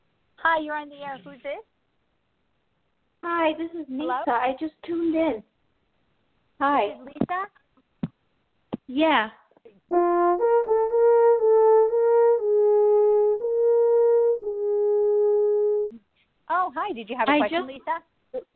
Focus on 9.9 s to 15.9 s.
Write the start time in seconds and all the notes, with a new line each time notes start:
9.91 F4
10.39 A#4
10.66 A4
10.90 A#4
11.39 A4
11.89 A#4
12.38 G#4
13.40 A#4
14.42 G#4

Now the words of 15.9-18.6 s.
Oh, hi. Did you have a I question, just- Lisa?